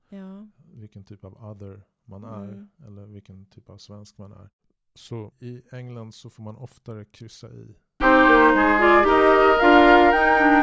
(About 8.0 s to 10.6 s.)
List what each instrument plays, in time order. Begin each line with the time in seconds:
8.00 bassoon C4, clarinet D#4, oboe G4, flute C5
8.27 bassoon A#3
8.54 bassoon G#3, oboe G#4
8.79 clarinet F4, flute D5
9.02 bassoon D#4, clarinet G4, oboe A#4
9.08 flute D#5
9.59 bassoon D4, clarinet F4, flute F5
10.11 bassoon D#4, clarinet D#4, flute G5
10.38 clarinet D4